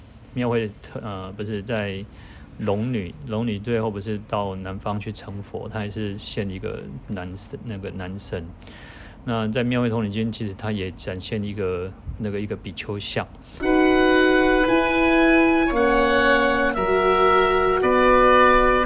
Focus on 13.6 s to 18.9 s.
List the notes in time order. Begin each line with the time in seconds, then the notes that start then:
13.60 D#4 F#4 B4 F#5
14.67 E4 G#5
15.66 A#3 C#4 C#5
15.75 F#5
16.74 F#3 F#4 A#4 E5
17.81 B3 B4 D5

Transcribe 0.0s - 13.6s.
庙会，呃，不是在。龙女，龙女最后不是到南方去成佛，她也是现一个男生，那个男生。那在《妙慧通轮经》，其实他也展现一个那个一个比丘像，